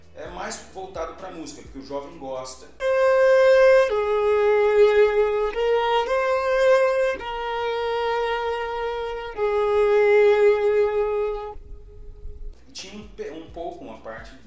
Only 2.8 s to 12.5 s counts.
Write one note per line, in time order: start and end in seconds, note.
2.80 3.89 C5
3.89 5.53 G#4
5.53 6.07 A#4
6.07 7.16 C5
7.19 9.34 A#4
9.34 11.52 G#4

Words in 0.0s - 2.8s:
É mais voltado para música, porque o jovem gosta.